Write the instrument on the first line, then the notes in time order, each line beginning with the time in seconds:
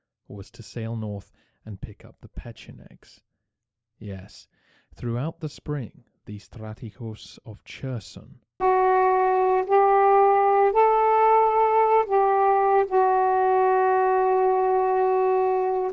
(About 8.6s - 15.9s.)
saxophone
8.60 F#4
9.66 G4
10.72 A4
12.06 G4
12.86 F#4